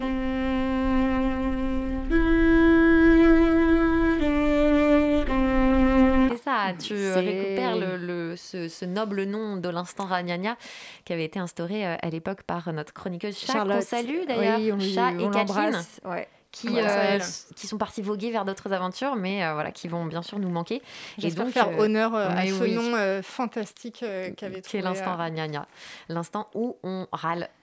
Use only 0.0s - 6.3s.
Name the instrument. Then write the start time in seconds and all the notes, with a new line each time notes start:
viola
0.00 C4
2.10 E4
4.20 D4
5.27 C4